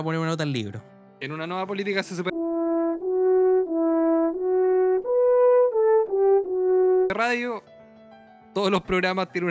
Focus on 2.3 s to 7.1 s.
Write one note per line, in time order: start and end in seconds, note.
2.30 2.99 E4
3.00 3.65 F#4
3.65 4.33 E4
4.33 5.01 F#4
5.04 5.71 B4
5.71 6.06 A4
6.08 6.43 G4
6.44 7.10 F#4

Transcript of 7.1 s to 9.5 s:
Radio, todos los programas tienen